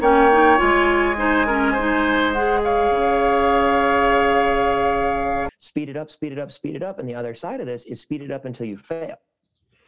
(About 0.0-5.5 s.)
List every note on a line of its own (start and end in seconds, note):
0.00 0.58 A#3
0.00 0.30 C#4
0.00 1.16 C#5
0.00 0.58 G5
0.31 0.56 D#4
0.56 2.90 G#3
0.56 1.14 F4
0.56 2.31 G#5
1.17 1.46 D#4
1.17 1.46 C5
1.46 1.77 C#4
1.46 1.72 A#4
1.72 2.34 D#4
1.72 2.59 C5
2.32 5.49 G#4
2.32 2.61 F#5
2.63 5.49 C#5
2.63 5.49 F5
2.90 5.49 C#3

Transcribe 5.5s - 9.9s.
speed it up, speed it up, speed it up. And the other side of this is speed it up until you fail.